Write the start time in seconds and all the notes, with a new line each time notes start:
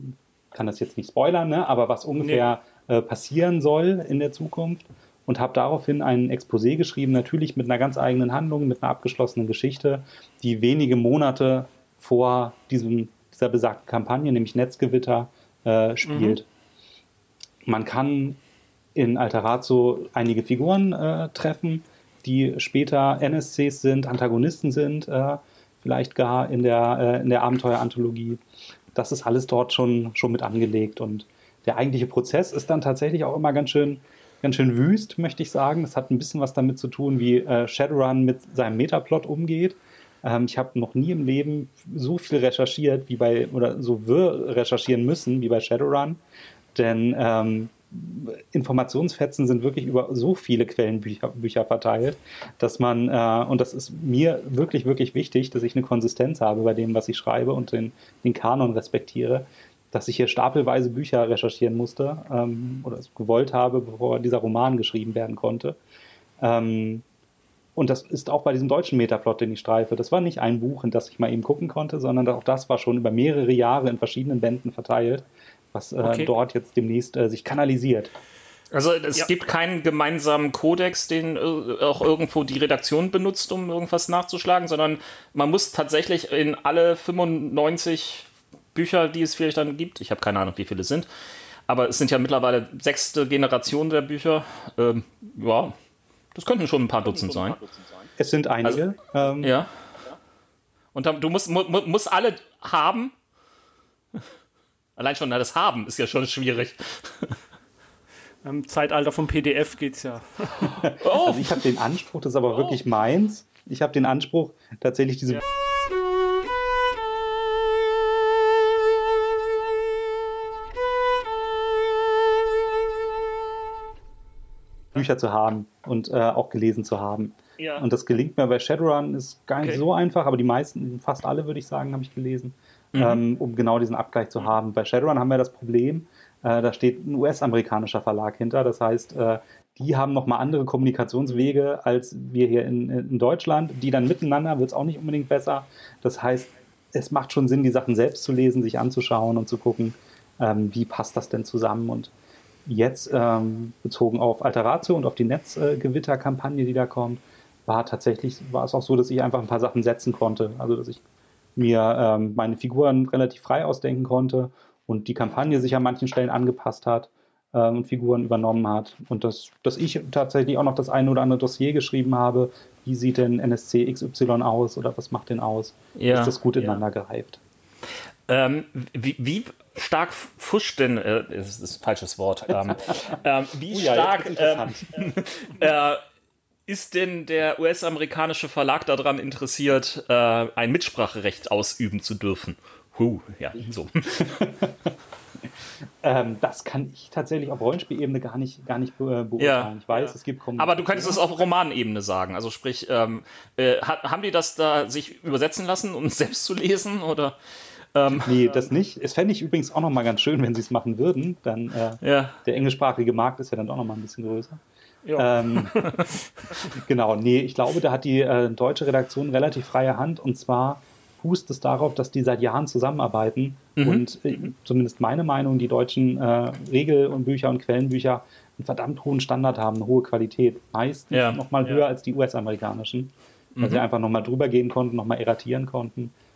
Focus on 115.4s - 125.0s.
115.40 C#5
115.90 F#4
116.46 B4
116.95 A4
120.75 B4
121.24 A4